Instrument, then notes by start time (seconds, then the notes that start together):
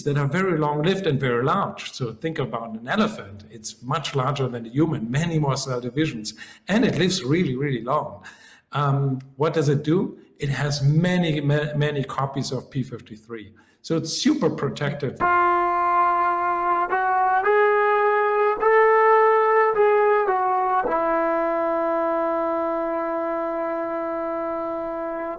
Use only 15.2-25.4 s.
trombone
15.20 F4
16.89 F#4
17.44 G#4
18.61 A4
19.74 G#4
20.27 F#4
20.86 E4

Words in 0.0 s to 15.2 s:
that are very long lived and very large. So think about an elephant. It's much larger than a human, many more cell divisions, and it lives really, really long. Um, what does it do? It has many, many copies of P53. So it's super protected